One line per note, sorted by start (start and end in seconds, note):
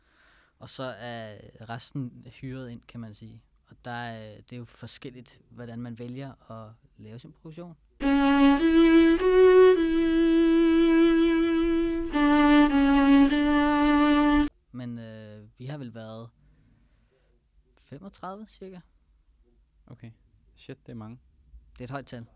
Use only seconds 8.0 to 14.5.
8.02 8.59 C#4
8.59 9.18 E4
9.19 9.75 F#4
9.75 12.10 E4
12.13 12.70 D4
12.70 13.28 C#4
13.29 14.47 D4